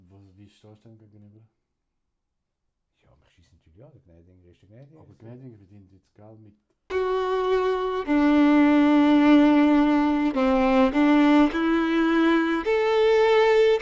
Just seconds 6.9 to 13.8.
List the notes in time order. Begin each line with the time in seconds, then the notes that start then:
6.90 F#4
8.05 D4
10.34 C4
10.92 D4
11.52 E4
12.64 A4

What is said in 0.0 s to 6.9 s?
was, wie stehst du dem gegenüber? Ja, mich schießt natürlich an. Der Gnädinger ist der Gnädinger. Aber Gnädiger verdient jetzt Geld mit